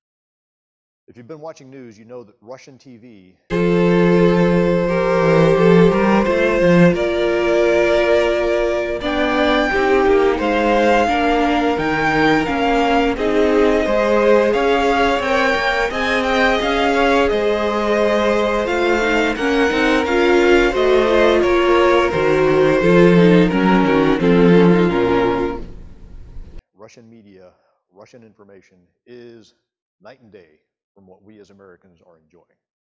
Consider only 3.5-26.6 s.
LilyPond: <<
  \new Staff \with { instrumentName = "violin" } { \time 4/4 \tempo 4 = 87 c''1~ | c''4 d''2. | g''2 f''2 | g''4 f''4 dis''2 |
f''4 g''4 gis''8 g''8 f''4 | dis''2 f''4 fis''4 | f''4 dis''4 cis''4 c''4~ | c''4 ais'4 a'4 ais'4 | }
  \new Staff \with { instrumentName = "violin" } { \time 4/4 a'2 ais'4 a'8 ais'8 | c''4 ais'2. | d''4 g'4 c''4 ais'4~ | ais'2 gis'4 c''4 |
cis''2 dis''4. cis''8 | c''2. ais'4~ | ais'4 c''4 ais'2 | a'4 ais'8 fis'8 f'2 | }
  \new Staff \with { instrumentName = "viola" } { \time 4/4 f'2 g'2 | f'1 | d'4 dis'2 d'4 | dis'4 cis'4 dis'4 gis'4~ |
gis'4 ais'4 gis'2~ | gis'2 f'8 dis'8 cis'8 dis'8 | f'4 fis'8 f'4. fis'4 | f'8 dis'8 cis'4 c'8 cis'16 dis'16 cis'4 | }
  \new Staff \with { instrumentName = "cello" } { \time 4/4 f2~ f8 e8 f8 g8 | a8 f8 ais2. | b4 c'8 ais8 gis4 ais4 | dis4 ais4 c'4 gis4 |
cis'4 c'8 ais8 c'4 cis'4 | gis2 a4 ais8 c'8 | cis'4 a4 ais4 dis4 | f4 fis8 dis8 f4 ais,4 | }
>>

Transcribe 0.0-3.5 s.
If you've been watching news, you know that Russian TV,